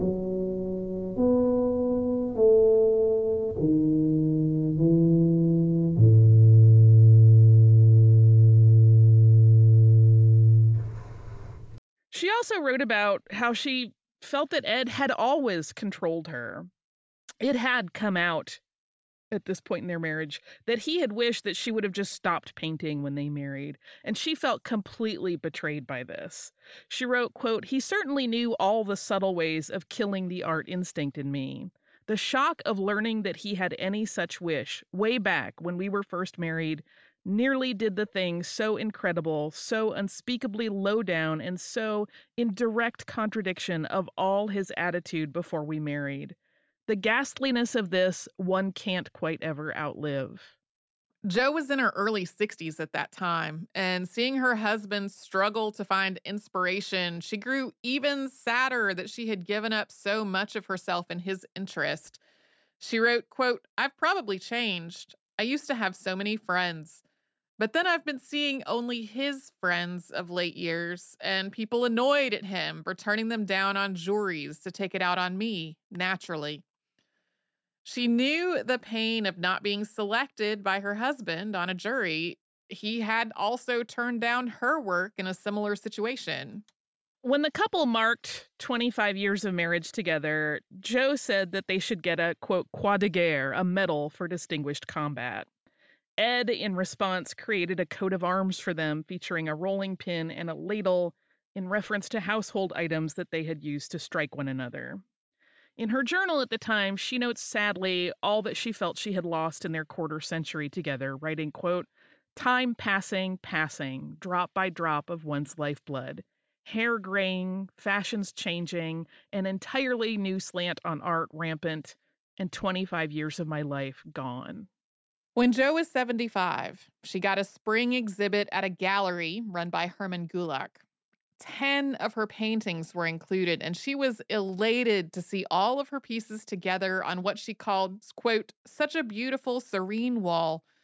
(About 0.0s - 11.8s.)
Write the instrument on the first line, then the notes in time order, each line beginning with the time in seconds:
tuba
0.00 F#3
1.16 B3
2.35 A3
3.59 D#3
4.77 E3
5.97 A2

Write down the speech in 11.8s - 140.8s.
She also wrote about how she felt that Ed had always controlled her it had come out at this point in their marriage that he had wished that she would have just stopped painting when they married and she felt completely betrayed by this. She wrote quote he certainly knew all the subtle ways of killing the art instinct in me. The shock of learning that he had any such wish way back when we were first married nearly did the thing so incredible so unspeakably low down and so in direct contradiction of all his attitude before we married the ghastliness of this one can't quite ever outlive. Jo was in her early 60s at that time, and seeing her husband struggle to find inspiration, she grew even sadder that she had given up so much of herself in his interest. She wrote, quote, I've probably changed. I used to have so many friends. But then I've been seeing only his friends of late years and people annoyed at him for turning them down on juries to take it out on me, naturally. She knew the pain of not being selected by her husband on a jury. He had also turned down her work in a similar situation. When the couple marked 25 years of marriage together, Jo said that they should get a quote croix de guerre, a medal for distinguished combat. Ed, in response, created a coat of arms for them featuring a rolling pin and a ladle in reference to household items that they had used to strike one another. In her journal at the time, she notes sadly all that she felt she had lost in their quarter century together, writing, quote, Time passing, passing, drop by drop of one's lifeblood. Hair graying, fashions changing, an entirely new slant on art rampant, and 25 years of my life gone. When Jo was 75, she got a spring exhibit at a gallery run by Herman Gulak. 10 of her paintings were included, and she was elated to see all of her pieces together on what she called, quote, such a beautiful, serene wall,